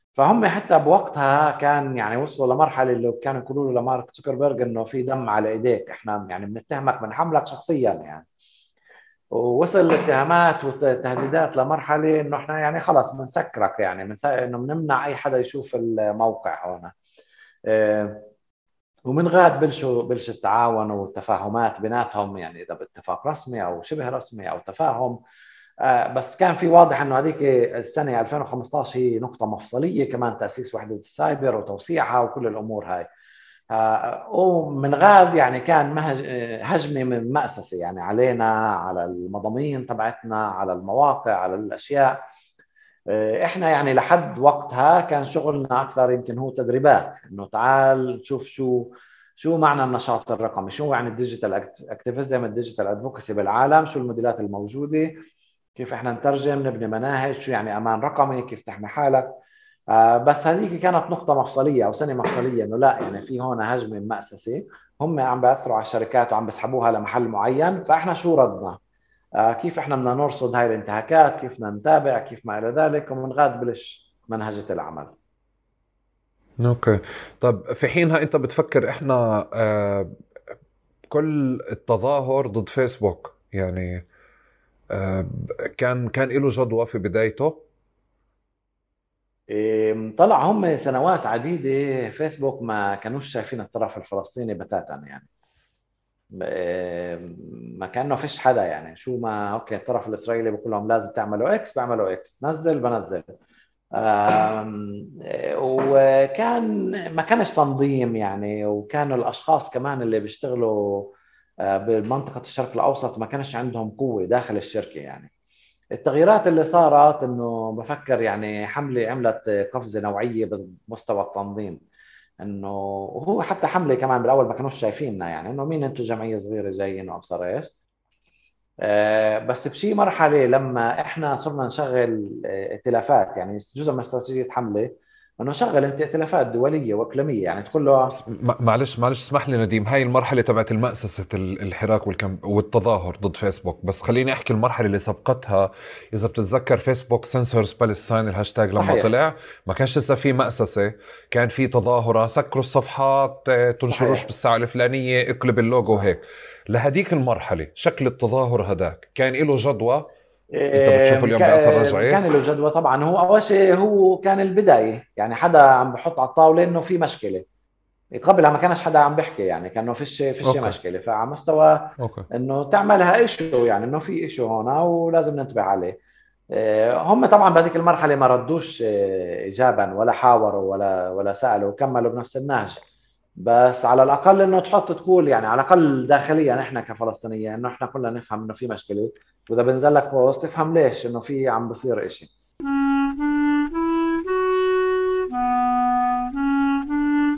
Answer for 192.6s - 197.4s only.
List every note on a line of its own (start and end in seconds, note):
192.60 193.13 C#4
193.16 193.68 D4
193.70 194.22 E4
194.24 195.27 F#4
195.27 196.31 B3
196.31 196.83 C#4
196.85 197.37 D4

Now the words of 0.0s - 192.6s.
فهم حتى بوقتها كان يعني وصلوا لمرحلة اللي كانوا يقولوا له لمارك زوكربيرج إنه في دم على إيديك. إحنا يعني بنتهمك بنحملك شخصيا يعني. ووصل الاتهامات والتهديدات لمرحلة إنه إحنا يعني خلص بنسكرك يعني. إنه بنمنع أي حدا يشوف الموقع هون. آه ومن غاد بلشوا بلش التعاون والتفاهمات بيناتهم يعني إذا باتفاق رسمي أو شبه رسمي أو تفاهم. آه، بس كان في واضح إنه هذيك السنة 2015 هي نقطة مفصلية كمان تأسيس وحدة السايبر وتوسيعها وكل الأمور هاي. آه، ومن غاد يعني كان هجمة من مأسسة يعني علينا على المضامين تبعتنا على المواقع على الأشياء. آه، إحنا يعني لحد وقتها كان شغلنا أكثر يمكن هو تدريبات إنه تعال نشوف شو شو معنى النشاط الرقمي شو يعني ال digital activism ال digital advocacy بالعالم شو ال models الموجودة. كيف إحنا نترجم نبني مناهج شو يعني أمان رقمي كيف تحمي حالك. آه بس هذيك كانت نقطة مفصلية أو سنة مفصلية إنه لا يعني في هون هجمة مأسسه هم عم بيأثروا على الشركات وعم بيسحبوها لمحل معين. فإحنا شو ردنا؟ آه، كيف إحنا بدنا نرصد هاي الانتهاكات؟ كيف بدنا نتابع؟ كيف ما إلى ذلك؟ ومن غاد بلش منهجة العمل. أوكي. طب في حينها أنت بتفكر إحنا آه كل التظاهر ضد فيسبوك يعني كان كان له جدوى في بدايته؟ إيه، طلع هم سنوات عديدة فيسبوك ما كانوش شايفين الطرف الفلسطيني بتاتا يعني. ما كانه فيش حدا يعني. شو ما أوكي الطرف الإسرائيلي بقول لهم لازم تعملوا X بعملوا X. نزل بنزل. وكان ما كانش تنظيم يعني وكان الأشخاص كمان اللي بيشتغلوا آه، بمنطقه الشرق الأوسط ما كانش عندهم قوة داخل الشركة يعني. التغييرات اللي صارت إنه بفكر يعني حملة عملت قفزة نوعية بمستوى التنظيم. إنه وهو حتى حملة كمان بالأول ما كانوش شايفيننا يعني إنه مين أنتم جمعية صغيرة جايين وأبصر إيش. آه، بس بشي مرحلة لما إحنا صرنا نشغل آه، ائتلافات يعني جزء من استراتيجية حملة إنه شغل انت ائتلافات دولية وإقليمية يعني تقول له معلش معلش اسمح لي نديم. هاي المرحلة تبعت المأسسة الحراك والكم والتظاهر ضد فيسبوك. بس خليني أحكي المرحلة اللي سبقتها. إذا بتتذكر فيسبوك سنسورز بالستاين الهاشتاج لما صحيح. طلع ما كانش لسه في مأسسة. كان في تظاهرة سكروا الصفحات آه، تنشروش بالساعة الفلانية اقلب اللوجو هيك. لهديك المرحلة شكل التظاهر هداك. كان له جدوى أنت بتشوف اليوم بأثر رجعي كان له جدوى طبعا. هو أول شيء هو كان البداية يعني حدا عم بحط على الطاولة إنه في مشكلة. قبلها ما كانش حدا عم بيحكي يعني كانه فيش فيش مشكلة. فعلى مستوى أوكي. إنه تعملها issue يعني إنه في issue هون ولازم ننتبه عليه. آه، هم طبعا بهذيك المرحلة ما ردوش آه، ايجابا ولا حاوروا ولا ولا سألوا وكملوا بنفس النهج. بس على الأقل إنه تحط تقول يعني على الأقل داخليا إحنا كفلسطينيين إنه إحنا كلنا نفهم إنه في مشكلة. وإذا بنزل لك بوست تفهم ليش إنه في عم بصير شيء